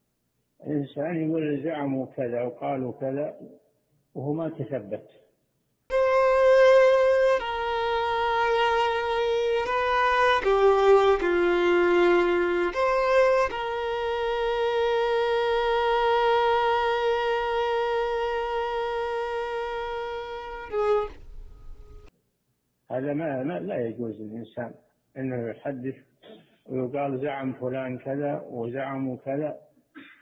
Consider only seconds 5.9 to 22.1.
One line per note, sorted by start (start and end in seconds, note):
5.90 7.39 C5
7.39 9.66 A#4
9.66 10.42 B4
10.43 11.19 G4
11.21 12.73 F4
12.74 13.49 C5
13.51 20.69 A#4
20.69 21.07 G#4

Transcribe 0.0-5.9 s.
إنسان يقول زعموا كذا وقالوا كذا وهو ما تثبت.